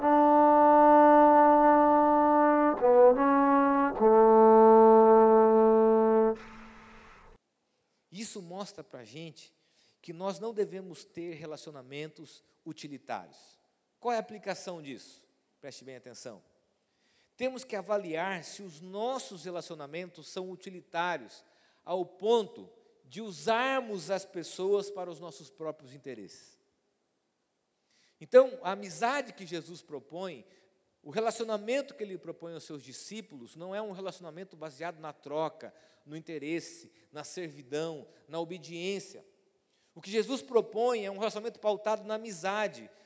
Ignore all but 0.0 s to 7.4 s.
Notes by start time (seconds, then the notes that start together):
0.00 D4
2.80 B3
3.15 C#4
3.99 A3